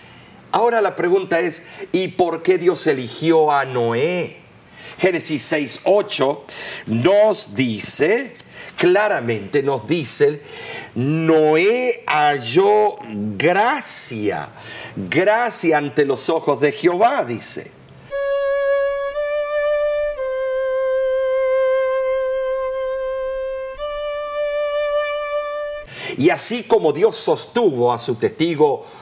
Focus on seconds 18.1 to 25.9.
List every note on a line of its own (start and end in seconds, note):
18.10 19.13 C#5
19.13 20.16 D5
20.16 23.77 C5
23.77 25.84 D5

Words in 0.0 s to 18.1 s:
Ahora la pregunta es, ¿y por qué Dios eligió a Noé? Génesis 6, 8 nos dice, claramente nos dice, Noé halló gracia, gracia ante los ojos de Jehová, dice.